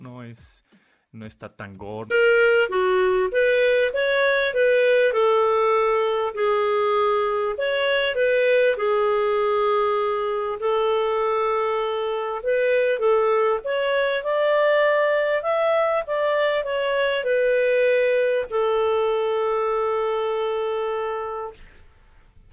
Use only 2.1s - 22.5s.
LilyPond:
\new Staff \with { instrumentName = "clarinet" } { \time 4/4 \tempo 4 = 99 ais'4 fis'4 b'4 cis''4 | b'4 a'2 gis'4~ | gis'4 cis''4 b'4 gis'4~ | gis'2 a'2~ |
a'4 b'4 a'4 cis''4 | d''2 e''4 d''4 | cis''4 b'2 a'4~ | a'1 | }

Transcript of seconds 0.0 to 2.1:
no es no está tan gore,